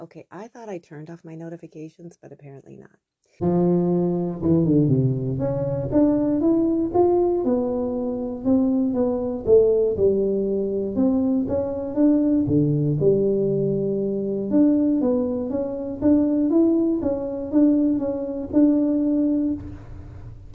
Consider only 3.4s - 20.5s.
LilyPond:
\new Staff \with { instrumentName = "tuba" } { \time 4/4 \tempo 4 = 119 f2 e8 d8 c4 | cis'4 d'4 e'4 f'4 | b2 c'4 b4 | a4 g2 c'4 |
cis'4 d'4 d4 g4~ | g2 d'4 b4 | cis'4 d'4 e'4 cis'4 | d'4 cis'4 d'2 | }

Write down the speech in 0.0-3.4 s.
Okay, I thought I turned off my notifications, but apparently not.